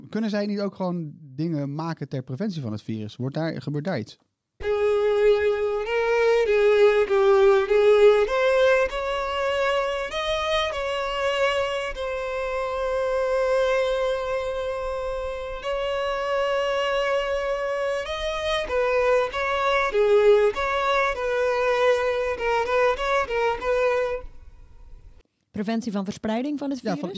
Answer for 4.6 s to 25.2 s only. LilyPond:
\new Staff \with { instrumentName = "violin" } { \time 4/4 \tempo 4 = 98 gis'2 ais'4 gis'4 | g'4 gis'4 c''4 cis''4~ | cis''4 dis''4 cis''2 | c''1~ |
c''2 cis''2~ | cis''2 dis''4 b'4 | cis''4 gis'4 cis''4 b'4~ | b'4 ais'8 b'8 cis''8 ais'8 b'4 | }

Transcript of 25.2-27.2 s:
Preventie van verspreiding van het Ja, virus?